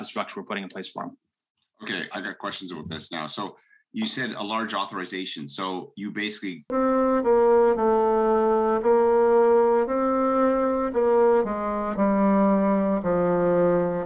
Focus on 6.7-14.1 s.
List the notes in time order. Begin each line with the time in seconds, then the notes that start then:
6.70 C4
7.23 A#3
7.76 A3
8.82 A#3
9.86 C4
10.92 A#3
11.44 G#3
11.96 G3
13.02 F3